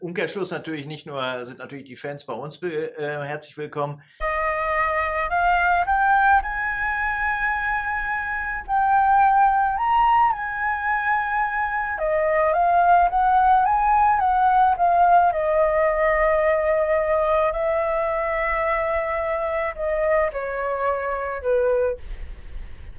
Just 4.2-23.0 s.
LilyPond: \new Staff \with { instrumentName = "flute" } { \time 4/4 \tempo 4 = 108 dis''2 f''4 g''4 | gis''1 | g''2 ais''4 gis''4~ | gis''2 dis''4 f''4 |
fis''4 gis''4 fis''4 f''4 | dis''1 | e''1 | dis''4 cis''2 b'4 | }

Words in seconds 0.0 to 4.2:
Umkehrschluss natürlich nicht nur sind natürlich die Fans bei uns äh, herzlich willkommen,